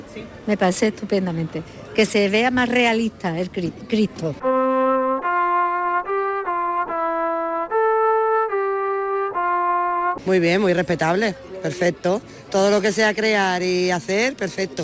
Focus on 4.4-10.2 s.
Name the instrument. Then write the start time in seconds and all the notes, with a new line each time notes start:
trombone
4.41 C4
5.22 F4
6.05 G4
6.45 F4
6.88 E4
7.70 A4
8.49 G4
9.34 F4